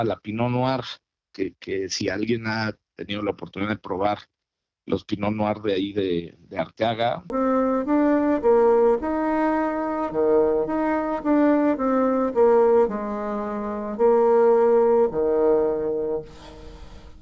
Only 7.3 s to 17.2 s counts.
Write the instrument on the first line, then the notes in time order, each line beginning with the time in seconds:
bassoon
7.30 C4
7.85 D4
8.42 A#3
9.01 D#4
10.11 D#3
10.66 D#4
11.23 D4
11.76 C4
12.34 A#3
12.88 G#3
13.97 A#3
15.10 D#3